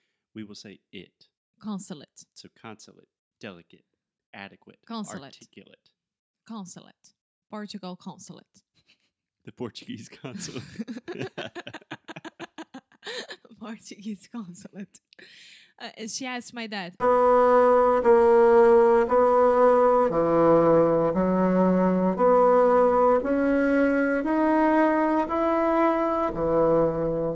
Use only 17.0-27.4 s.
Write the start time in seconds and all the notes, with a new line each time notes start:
17.00 B3
18.03 A#3
19.07 B3
20.09 E3
21.14 F#3
22.16 B3
23.23 C#4
24.24 D#4
25.28 E4
26.34 E3